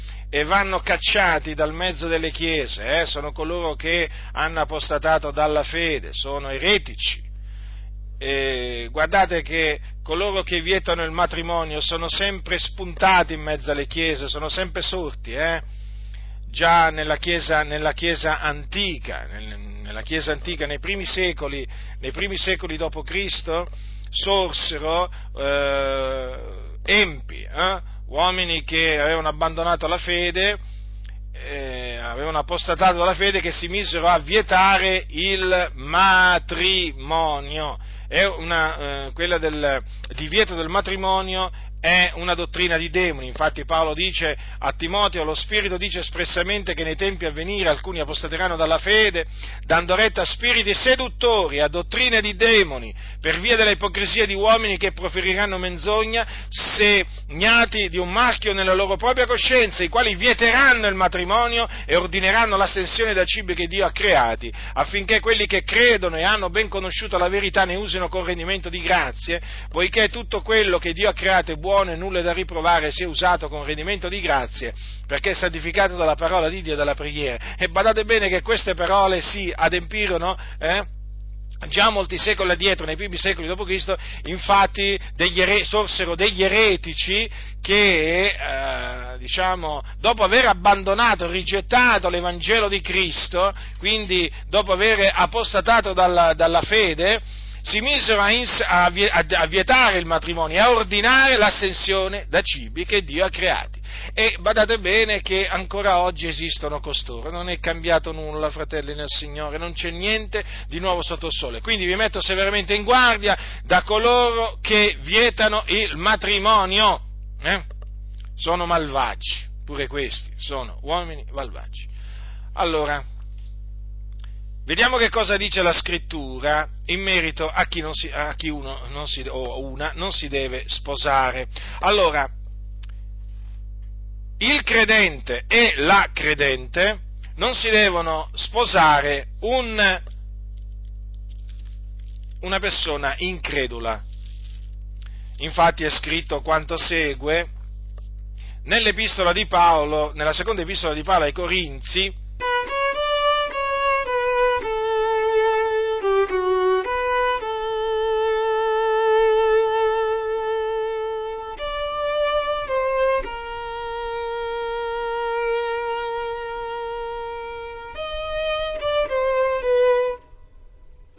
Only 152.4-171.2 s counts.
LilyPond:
\new Staff \with { instrumentName = "violin" } { \time 4/4 \tempo 4 = 108 b'8 cis''8 d''4 cis''4 b'4 | a'2~ a'8 g'8 fis'4 | b'4 a'2.~ | a'1~ |
a'8 d''2 c''4 ais'8~ | ais'1~ | ais'1 | dis''4. d''8 c''4 b'4 | }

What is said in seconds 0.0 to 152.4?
e vanno cacciati dal mezzo delle chiese, eh, sono coloro che hanno apostatato dalla fede, sono eretici eh, guardate che coloro che vietano il matrimonio sono sempre spuntati in mezzo alle chiese, sono sempre sorti, eh? già nella Chiesa, nella chiesa antica, nella Chiesa antica, nei primi secoli, nei primi secoli d.C., sorsero eh, empi, eh, uomini che avevano abbandonato la fede, eh, avevano apostatato dalla fede, che si misero a vietare il matrimonio. Una, eh, quella del divieto del matrimonio è una dottrina di demoni, infatti Paolo dice a Timoteo, lo Spirito dice espressamente che nei tempi a venire alcuni apostateranno dalla fede, dando retta a spiriti seduttori, a dottrine di demoni, per via della ipocrisia di uomini che proferiranno menzogna, segnati di un marchio nella loro propria coscienza, i quali vieteranno il matrimonio e ordineranno l'astensione da cibi che Dio ha creati, affinché quelli che credono e hanno ben conosciuto la verità ne usino con rendimento di grazie, poiché tutto quello che Dio ha creato è buono, e nulla da riprovare sia usato con rendimento di grazie, perché è santificato dalla parola di Dio e dalla preghiera. E badate bene che queste parole si adempirono, eh? Già molti secoli addietro, nei primi secoli d.C., infatti degli ere- sorsero degli eretici che, eh, diciamo, dopo aver abbandonato, rigettato l'Evangelo di Cristo, quindi dopo aver apostatato dalla, dalla fede, si misero a, ins- a, a, vietare il matrimonio a ordinare l'astensione da cibi che Dio ha creati. E badate bene che ancora oggi esistono costoro, non è cambiato nulla, fratelli nel Signore, non c'è niente di nuovo sotto il sole. Quindi vi metto severamente in guardia da coloro che vietano il matrimonio. Eh? Sono malvagi, pure questi, sono uomini malvagi. Allora, Vediamo che cosa dice la scrittura in merito a chi, si, a chi uno si, o una non si deve sposare. Allora, il credente e la credente non si devono sposare un, una persona incredula. Infatti è scritto quanto segue nell'epistola di Paolo, nella seconda epistola di Paolo ai Corinzi,